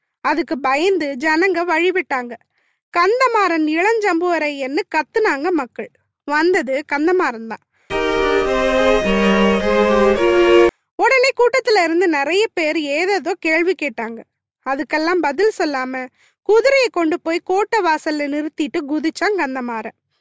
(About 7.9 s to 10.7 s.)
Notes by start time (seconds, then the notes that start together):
7.90 D#4 G4 A#4 D#5
8.21 D4
8.45 C4 C5
8.75 G#4
9.03 G3 A#4 C#5
9.60 G#3 G#4 C5
9.88 G4
10.15 A#3 F4 A#4 C#5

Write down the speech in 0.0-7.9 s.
அதுக்கு பயந்து ஜனங்க வழிவிட்டாங்க. கந்தமாறன் இளஞ்சம்புவரையன்னு கத்துனாங்க மக்கள். வந்தது கந்தமாறன் தான்.